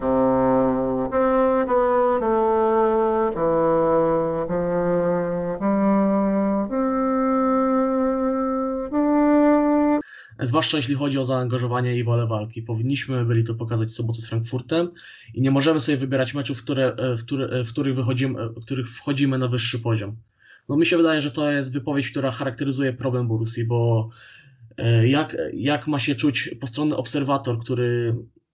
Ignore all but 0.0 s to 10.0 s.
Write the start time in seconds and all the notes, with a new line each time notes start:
0.00 C3
1.11 C4
1.67 B3
2.20 A3
3.34 E3
4.47 F3
5.59 G3
6.68 C4
8.90 D4